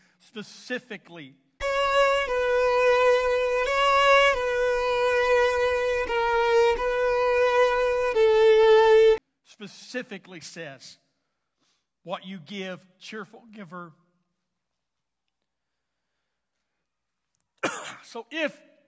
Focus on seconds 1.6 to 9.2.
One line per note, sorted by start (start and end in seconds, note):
1.61 2.27 C#5
2.27 3.65 B4
3.65 4.34 C#5
4.34 6.06 B4
6.07 6.76 A#4
6.77 8.14 B4
8.14 9.17 A4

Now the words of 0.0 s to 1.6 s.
specifically